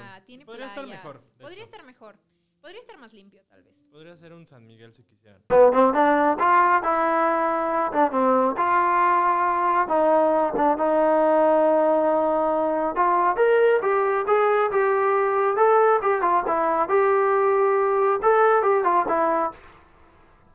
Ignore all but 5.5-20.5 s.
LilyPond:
\new Staff \with { instrumentName = "trombone" } { \time 4/4 \tempo 4 = 137 b8 c'8 d'4 f'4 e'4~ | e'4. d'8 c'4 f'4~ | f'2 dis'4. d'8 | dis'1~ |
dis'4 f'4 ais'4 g'4 | gis'4 g'2 a'4 | g'8 f'8 e'4 g'2~ | g'4 a'4 g'8 f'8 e'4 | }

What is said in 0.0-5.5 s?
sea, tiene Podría playas. estar mejor. Podría hecho. estar mejor. Podría estar más limpio, tal vez. Podría ser un San Miguel si quisieran.